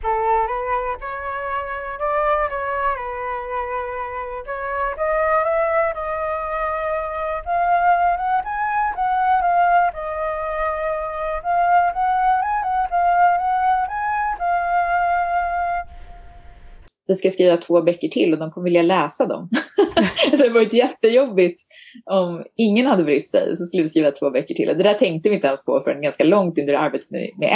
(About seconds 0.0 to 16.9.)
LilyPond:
\new Staff \with { instrumentName = "flute" } { \time 4/4 \tempo 4 = 121 a'4 b'4 cis''2 | d''4 cis''4 b'2~ | b'4 cis''4 dis''4 e''4 | dis''2. f''4~ |
f''8 fis''8 gis''4 fis''4 f''4 | dis''2. f''4 | fis''4 gis''8 fis''8 f''4 fis''4 | gis''4 f''2. | }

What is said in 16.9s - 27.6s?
vi ska skriva två böcker till och de kommer vilja läsa dem. det hade varit jättejobbigt om ingen hade brytt sig så skulle vi skriva två böcker till. Och det där tänkte vi inte ens på förrän ganska långt under arbetet med, med